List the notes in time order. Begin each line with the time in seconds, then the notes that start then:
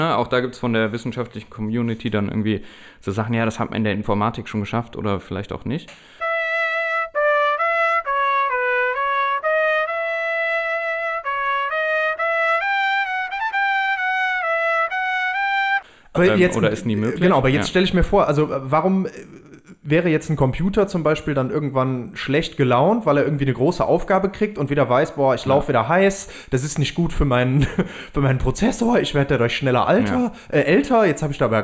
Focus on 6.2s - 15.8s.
6.20 E5
7.14 D5
7.57 E5
8.05 C#5
8.49 B4
8.94 C#5
9.42 D#5
9.86 E5
11.24 C#5
11.70 D#5
12.18 E5
12.60 G5
13.05 F#5
13.30 G5
13.40 A5
13.52 G5
13.97 F#5
14.42 E5
14.90 F#5
15.34 G5